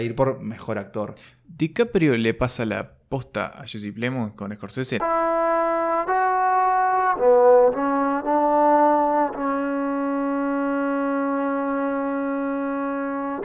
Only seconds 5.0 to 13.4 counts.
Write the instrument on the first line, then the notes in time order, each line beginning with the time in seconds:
trombone
5.00 E4
6.07 F#4
7.17 B3
7.72 C#4
8.24 D4
9.33 C#4